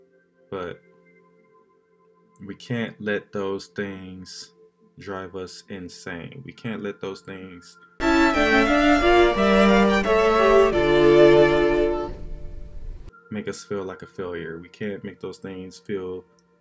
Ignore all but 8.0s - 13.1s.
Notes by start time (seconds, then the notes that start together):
8.00 C#4 E4 E5 A5
8.33 A3 D4 G5
8.50 C#4
8.65 D4 F5
9.00 A#3 F4 D5
9.33 G3 A#4 E5
9.68 F5
9.89 G5
10.03 A3 A4 C#5 E5
10.38 G4
10.71 D3 F4 A4 D5